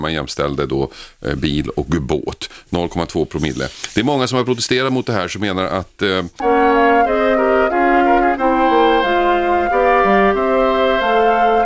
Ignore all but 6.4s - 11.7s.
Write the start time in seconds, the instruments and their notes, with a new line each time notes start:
6.40 bassoon A#3, clarinet C#4, oboe C#5, flute F#5
6.74 flute F5
7.04 bassoon C4, clarinet G#4, oboe C5, flute D#5
7.37 clarinet G4, oboe A#4
7.69 bassoon C#4, clarinet F4, oboe G#4, flute F5
8.05 oboe A#4
8.21 oboe G#4
8.37 bassoon C4, clarinet E4, oboe C5, flute G5
8.69 bassoon A#3
9.02 bassoon G#3, clarinet F4, flute F5
9.70 bassoon B3, clarinet G4, oboe D5
10.04 bassoon G3
10.34 bassoon C4, oboe C5, flute E5
11.00 bassoon A3, clarinet A4, flute F5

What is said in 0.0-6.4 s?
Man jämställde då eh, bil och båt, 0,2 promille. Det är många som har protesterat mot det här som menar att eh,